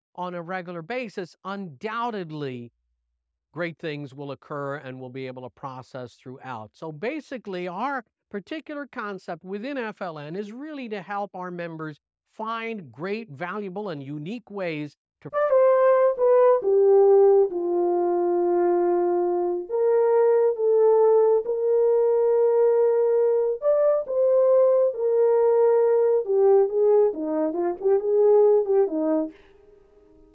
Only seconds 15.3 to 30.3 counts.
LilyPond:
\new Staff \with { instrumentName = "horn" } { \time 4/4 \tempo 4 = 137 d''8 c''4. b'4 g'4~ | g'4 f'2.~ | f'2 ais'2 | a'2 ais'2~ |
ais'2. d''4 | c''2 ais'2~ | ais'4 g'4 gis'4 dis'4 | f'8 g'8 gis'4. g'8 dis'4 | }